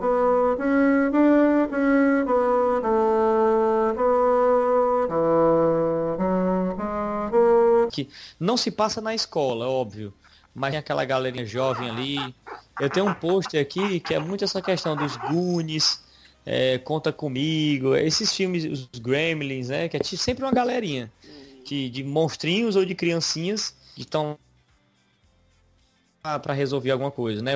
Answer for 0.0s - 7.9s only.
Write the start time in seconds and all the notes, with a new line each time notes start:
0.00 B3
0.58 C#4
1.11 D4
1.71 C#4
2.25 B3
2.82 A3
3.96 B3
5.08 E3
6.17 F#3
6.77 G#3
7.30 A#3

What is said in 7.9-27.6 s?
que não se passa na escola, óbvio. Mas tem aquela galerinha jovem ali. Eu tenho um pôster aqui que é muito essa questão dos Goonies, é, Conta Comigo, esses filmes, os Gremlins, né? Que é sempre uma galerinha que, de monstrinhos ou de criancinhas que estão para resolver alguma coisa, né?